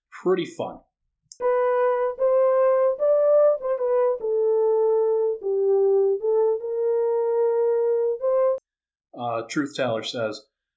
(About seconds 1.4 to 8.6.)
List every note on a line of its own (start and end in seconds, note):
1.40 2.17 B4
2.17 2.97 C5
2.99 3.59 D5
3.61 3.78 C5
3.78 4.18 B4
4.20 5.40 A4
5.41 6.20 G4
6.20 6.59 A4
6.59 8.19 A#4
8.20 8.58 C5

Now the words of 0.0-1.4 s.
pretty fun.